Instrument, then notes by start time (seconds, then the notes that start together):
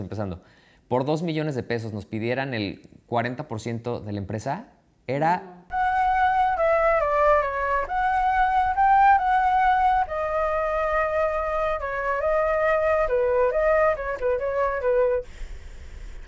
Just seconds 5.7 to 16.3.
flute
5.70 F#5
6.57 E5
7.00 D5
7.42 C#5
7.87 F#5
8.75 G5
9.18 F#5
10.07 D#5
11.80 C#5
12.20 D#5
13.08 B4
13.51 D#5
13.95 C#5
14.20 B4
14.39 C#5
14.81 B4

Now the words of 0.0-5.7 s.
empezando, por 2 millones de pesos nos pidieran el 40% de la empresa, era,